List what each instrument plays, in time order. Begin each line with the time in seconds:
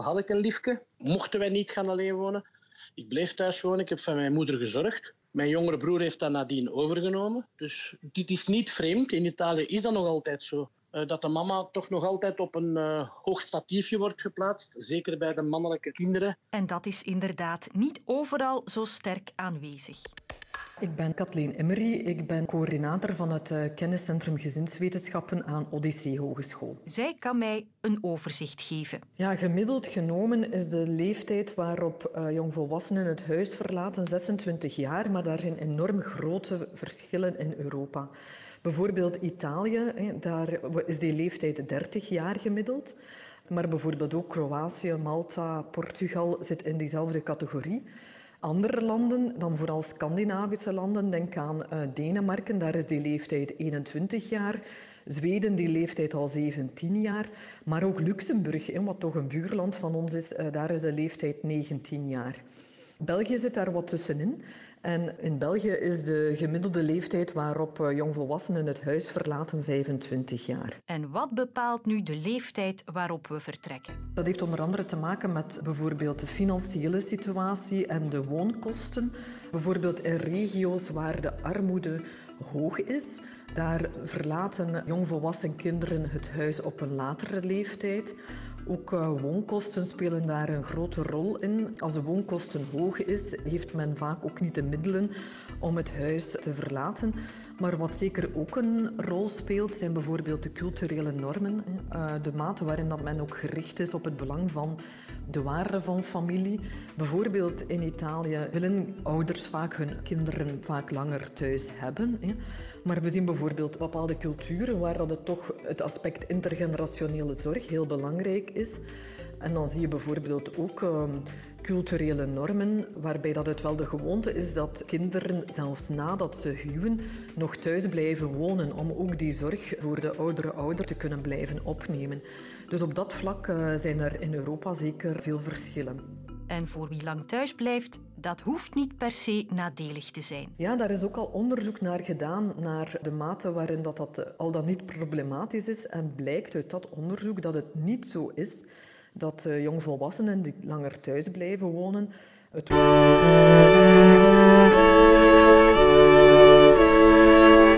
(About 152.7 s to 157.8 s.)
152.70 cello D3, viola F#4, violin A4 D5
153.21 cello E3
153.72 cello F#3
154.20 cello G3
154.72 cello A3, viola E4, violin C#5
155.73 cello D3, viola F#4, violin D5
156.75 cello A3, viola E4, violin C#5
157.54 violin G4